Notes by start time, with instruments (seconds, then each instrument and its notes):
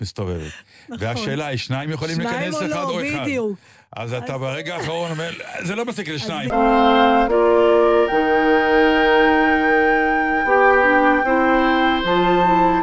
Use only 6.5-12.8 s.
6.50 bassoon A3, clarinet C4, oboe C5, flute F5
7.27 bassoon A#3, clarinet F4, oboe A#4, flute D5
8.07 bassoon D#3, clarinet D#4, flute G5
10.44 bassoon B3, oboe G4, clarinet G4
10.82 clarinet D4
11.23 bassoon C4, clarinet E4, oboe C5
12.03 bassoon F3, clarinet F4, flute A5
12.44 clarinet E4